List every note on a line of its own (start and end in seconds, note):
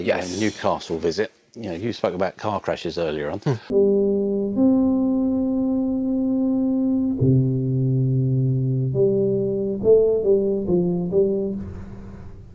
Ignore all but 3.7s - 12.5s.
3.70 4.55 G3
4.55 7.16 C4
7.20 8.93 C3
8.93 9.80 G3
9.83 10.23 A3
10.23 10.66 G3
10.67 11.10 F3
11.11 11.54 G3